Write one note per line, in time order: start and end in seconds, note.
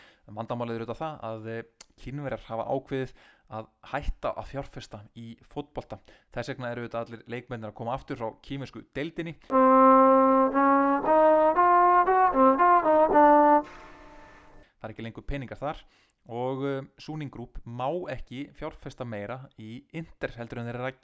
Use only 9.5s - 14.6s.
9.50 10.51 C4
10.51 11.02 C#4
11.06 11.55 D#4
11.55 12.06 F4
12.06 12.32 F#4
12.32 12.58 C4
12.58 12.83 F4
12.84 13.09 D#4
13.12 13.63 D4